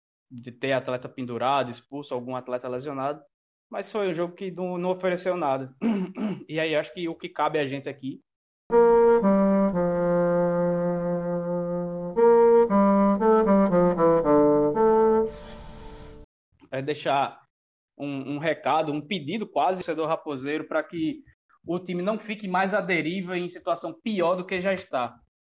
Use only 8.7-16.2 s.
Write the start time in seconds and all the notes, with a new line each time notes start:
8.70 A#3
9.21 G3
9.72 F3
12.15 A#3
12.69 G3
13.18 A3
13.45 G3
13.69 F3
13.96 E3
14.22 D3
14.73 A3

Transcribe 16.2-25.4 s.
é deixar um, um recado, um pedido quase do raposeiro para que o time não fique mais à deriva em situação pior do que já está.